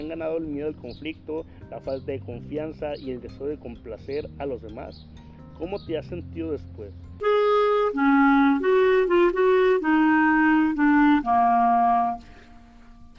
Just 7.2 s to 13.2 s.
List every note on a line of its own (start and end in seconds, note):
7.20 7.91 G#4
7.92 8.60 C#4
8.60 9.07 F#4
9.07 9.31 F4
9.32 9.80 F#4
9.80 10.74 D#4
10.74 11.22 D4
11.22 12.17 A#3